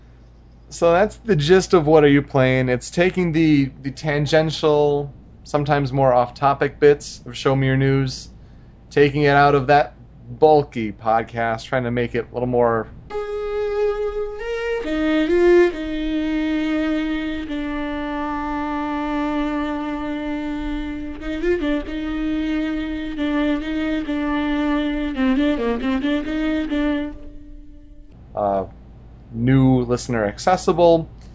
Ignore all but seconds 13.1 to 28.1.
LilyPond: \new Staff \with { instrumentName = "viola" } { \time 4/4 \tempo 4 = 137 gis'2. ais'4 | dis'4 f'4 dis'2~ | dis'2 d'2~ | d'1~ |
d'2~ d'8 dis'8 f'8 d'8 | dis'2. d'4 | dis'4 d'2~ d'8 c'8 | d'8 ais8 c'8 d'8 dis'4 d'4 | }